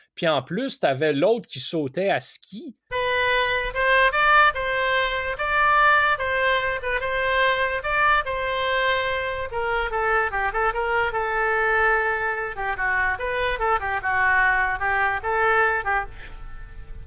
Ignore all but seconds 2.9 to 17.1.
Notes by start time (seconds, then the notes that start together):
2.91 B4
3.74 C5
4.11 D5
4.54 C5
5.38 D5
6.18 C5
6.82 B4
7.00 C5
7.83 D5
8.25 C5
9.51 A#4
9.90 A4
10.31 G4
10.52 A4
10.73 A#4
11.12 A4
12.56 G4
12.76 F#4
13.19 B4
13.59 A4
13.80 G4
14.02 F#4
14.79 G4
15.22 A4
15.84 G4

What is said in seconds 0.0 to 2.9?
Puis en plus, tu avais l'autre qui sautait à ski.